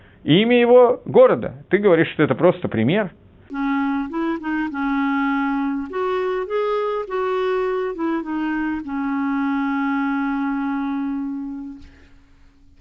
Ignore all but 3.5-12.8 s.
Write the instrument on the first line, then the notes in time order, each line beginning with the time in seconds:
clarinet
3.50 C#4
4.09 E4
4.40 D#4
4.70 C#4
5.89 F#4
6.46 G#4
7.07 F#4
7.95 E4
8.22 D#4
8.84 C#4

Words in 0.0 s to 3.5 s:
и имя его города. Ты говоришь, что это просто пример.